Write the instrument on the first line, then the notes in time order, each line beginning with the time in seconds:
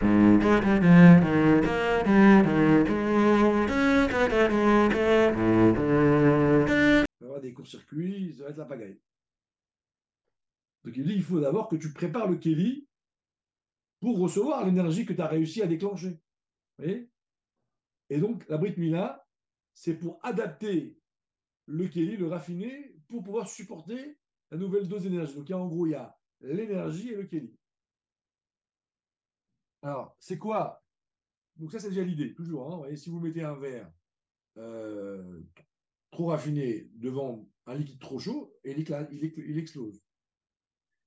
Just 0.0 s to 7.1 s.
cello
0.01 G#2
0.41 G#3
0.62 G3
0.81 F3
1.22 D#3
1.65 A#3
2.05 G3
2.44 D#3
2.88 G#3
3.68 C#4
4.11 B3
4.30 A3
4.49 G#3
4.92 A3
5.34 A2
5.76 D3
6.67 D4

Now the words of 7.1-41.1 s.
Il va y avoir des courts-circuits, ça va être la pagaille. Donc il dit, il faut d'abord que tu prépares le Kelly pour recevoir l'énergie que tu as réussi à déclencher. et donc, la Brit Mila, c'est pour adapter le Kéli, le raffiner, pour pouvoir supporter la nouvelle dose d'énergie. Donc, il en gros, il y a l'énergie et le Kéli. Alors, c'est quoi? Donc, ça, c'est déjà l'idée, toujours. Hein, si vous mettez un verre euh, trop raffiné devant un liquide trop chaud, il, il explose.